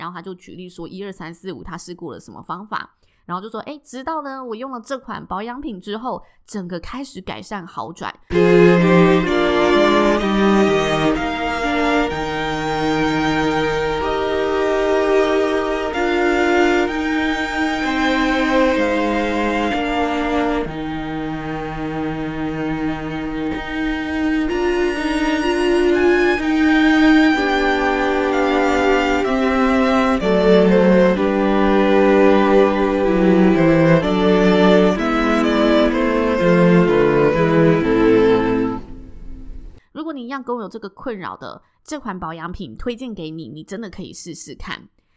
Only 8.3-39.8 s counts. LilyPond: <<
  \new Staff \with { instrumentName = "violin" } { \time 4/4 \tempo 4 = 63 c''4 d''4 dis''4 f''4 | g''2 dis''2 | f''4 g''2 f''4~ | f''4 g''2.~ |
g''4 ais''4. gis''8 g''4~ | g''4 f''4 e''4 d''8 c''8 | b'2~ b'8 c''8 d''4 | e''8 d''8 c''4 b'4 a'4 | }
  \new Staff \with { instrumentName = "violin" } { \time 4/4 gis'8 g'8 f'4 g'4 ais'4~ | ais'1~ | ais'2 c''2 | ais'1~ |
ais'1 | g'2. a'4 | g'2. a'4 | e'4. f'4 e'4. | }
  \new Staff \with { instrumentName = "viola" } { \time 4/4 f'8 dis'8 d'4 dis'4. d'8 | dis'2 g'2 | f'4 dis'2. | d'4 dis'2.~ |
dis'4 f'8 dis'8 f'4 dis'4 | d'2 c'4 a4 | d'2 e'4 d'4 | b4. a4 gis8 c'4 | }
  \new Staff \with { instrumentName = "cello" } { \time 4/4 f4 ais8 gis8 g8 dis8 ais4 | dis2 dis'2 | d'4 dis'4 c'4 gis4 | ais4 dis2. |
dis'4 d'2 dis'4 | b2 c'4 fis4 | g2 fis8 e8 fis4 | gis4 a8 f8 d8 e8 a,4 | }
>>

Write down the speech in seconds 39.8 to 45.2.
如果你一样跟我有这个困扰的，这款保养品推荐给你，你真的可以试试看。